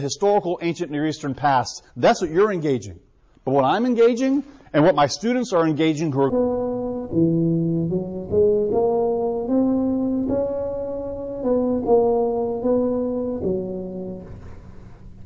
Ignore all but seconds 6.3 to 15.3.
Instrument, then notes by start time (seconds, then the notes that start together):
tuba
6.30 B3
7.12 E3
7.89 F#3
8.30 G#3
8.71 A#3
9.48 C4
10.28 C#4
11.43 B3
11.85 A#3
12.62 B3
13.43 F#3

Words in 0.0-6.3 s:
historical ancient Near Eastern past. That's what you're engaging. But what I'm engaging and what my students are engaging who are